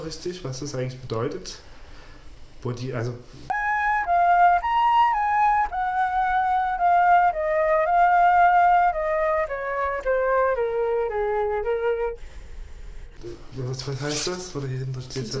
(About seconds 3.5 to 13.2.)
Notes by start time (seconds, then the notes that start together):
3.50 G#5
4.06 F5
4.61 A#5
5.13 G#5
5.70 F#5
6.78 F5
7.32 D#5
7.85 F5
8.92 D#5
9.48 C#5
10.04 C5
10.55 A#4
11.09 G#4
11.63 A#4